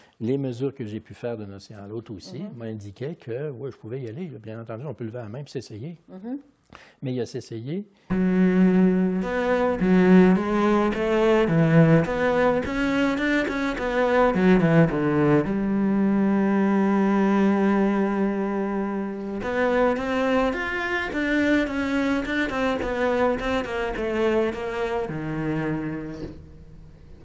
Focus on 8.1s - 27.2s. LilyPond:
\new Staff \with { instrumentName = "cello" } { \time 4/4 \tempo 4 = 106 fis2 b4 fis4 | gis4 a4 e4 b4 | cis'4 d'8 cis'8 b4 fis8 e8 | d4 g2.~ |
g1 | b4 c'4 f'4 d'4 | cis'4 d'8 c'8 b4 c'8 ais8 | a4 ais4 dis2 | }